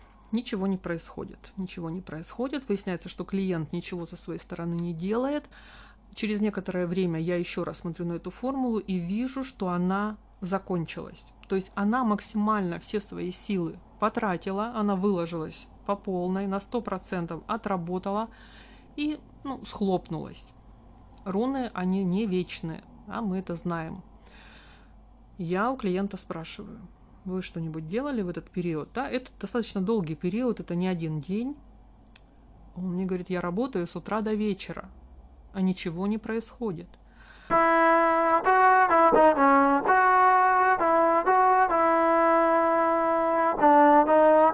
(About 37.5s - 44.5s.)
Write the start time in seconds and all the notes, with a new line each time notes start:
37.50 E4
38.45 F#4
38.89 E4
39.14 D#4
39.36 C#4
39.87 F#4
40.79 E4
41.26 F#4
41.69 E4
43.59 D4
44.06 D#4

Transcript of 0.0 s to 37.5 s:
Ничего не происходит. Ничего не происходит. Выясняется, что клиент ничего со своей стороны не делает. Через некоторое время я еще раз смотрю на эту формулу и вижу, что она закончилась. То есть она максимально все свои силы потратила, она выложилась по полной, на 100% отработала и ну, схлопнулась. Руны, они не вечные, а мы это знаем. Я у клиента спрашиваю, вы что-нибудь делали в этот период? Да, это достаточно долгий период, это не один день. Он мне говорит, я работаю с утра до вечера, а ничего не происходит.